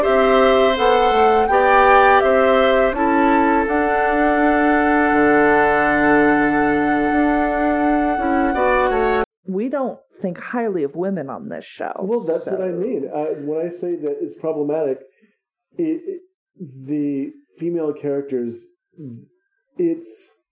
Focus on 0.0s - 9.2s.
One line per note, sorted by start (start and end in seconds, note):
0.00 0.77 C4
0.00 0.72 G4
0.00 1.46 C5
0.00 0.76 E5
0.75 1.10 B3
0.75 1.48 A4
0.75 1.47 F#5
1.10 1.46 A3
1.47 2.21 B3
1.47 2.93 G4
1.47 2.23 D5
1.47 2.19 G5
2.19 2.92 C4
2.19 2.95 C5
2.19 2.92 E5
2.92 3.64 C#4
2.92 3.66 E4
2.92 8.54 A4
2.92 3.66 A5
3.67 5.11 D4
3.67 8.17 D4
3.67 9.24 F#5
5.11 7.10 D3
7.11 8.18 D4
8.17 8.54 C#4
8.17 8.53 E4
8.53 8.90 B3
8.53 9.24 F#4
8.53 8.90 D5
8.90 9.24 A3
8.90 9.24 C#5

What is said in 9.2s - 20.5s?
we don't think highly of women on this show. Well, that's what I mean. Uh, when I say that it's problematic, it, it, the female characters, it's